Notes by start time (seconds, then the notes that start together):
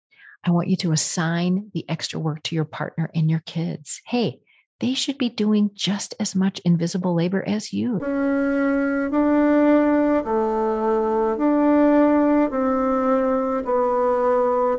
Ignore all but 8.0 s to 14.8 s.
8.00 C#4
9.10 D4
10.24 A3
11.37 D4
12.50 C4
13.64 B3